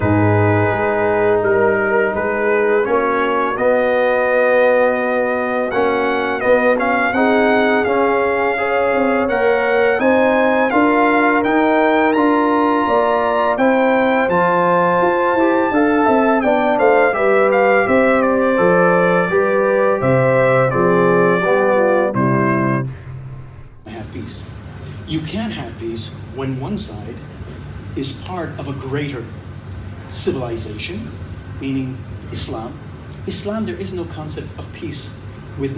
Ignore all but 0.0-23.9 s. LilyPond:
<<
  \new Staff \with { instrumentName = "trumpet" } { \time 4/4 \tempo 4 = 84 b'2 ais'4 b'4 | cis''4 dis''2. | fis''4 dis''8 f''8 fis''4 f''4~ | f''4 fis''4 gis''4 f''4 |
g''4 ais''2 g''4 | a''2. g''8 f''8 | e''8 f''8 e''8 d''2~ d''8 | e''4 d''2 c''4 | }
  \new Staff \with { instrumentName = "horn" } { \time 4/4 gis'2 ais'4 gis'4 | fis'1~ | fis'2 gis'2 | cis''2 c''4 ais'4~ |
ais'2 d''4 c''4~ | c''2 f''8 e''8 d''8 c''8 | b'4 c''2 b'4 | c''4 gis'4 g'8 f'8 e'4 | }
  \new Staff \with { instrumentName = "trombone" } { \time 4/4 dis'1 | cis'4 b2. | cis'4 b8 cis'8 dis'4 cis'4 | gis'4 ais'4 dis'4 f'4 |
dis'4 f'2 e'4 | f'4. g'8 a'4 d'4 | g'2 a'4 g'4~ | g'4 c'4 b4 g4 | }
  \new Staff \with { instrumentName = "tuba" } { \time 4/4 gis,4 gis4 g4 gis4 | ais4 b2. | ais4 b4 c'4 cis'4~ | cis'8 c'8 ais4 c'4 d'4 |
dis'4 d'4 ais4 c'4 | f4 f'8 e'8 d'8 c'8 b8 a8 | g4 c'4 f4 g4 | c4 f4 g4 c4 | }
>>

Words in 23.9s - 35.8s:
to have peace. You can't have peace when one side is part of a greater civilization, meaning Islam. Islam, there is no concept of peace with